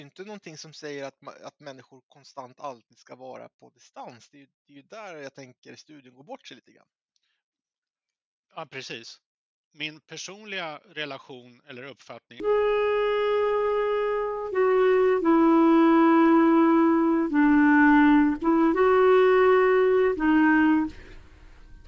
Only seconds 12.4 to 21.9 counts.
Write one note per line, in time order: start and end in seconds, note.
12.40 14.52 G#4
14.52 15.21 F#4
15.21 17.29 E4
17.29 18.35 D4
18.41 18.73 E4
18.73 20.15 F#4
20.15 20.86 D#4